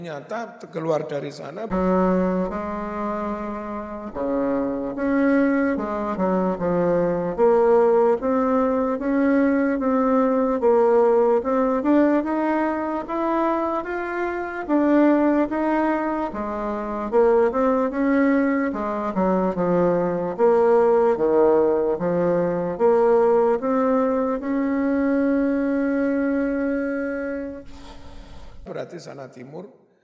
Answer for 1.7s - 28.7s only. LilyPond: \new Staff \with { instrumentName = "bassoon" } { \time 4/4 \tempo 4 = 74 fis4 gis2 cis4 | cis'4 gis8 fis8 f4 ais4 | c'4 cis'4 c'4 ais4 | c'8 d'8 dis'4 e'4 f'4 |
d'4 dis'4 gis4 ais8 c'8 | cis'4 gis8 fis8 f4 ais4 | dis4 f4 ais4 c'4 | cis'1 | }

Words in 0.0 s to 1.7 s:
nyata keluar dari sana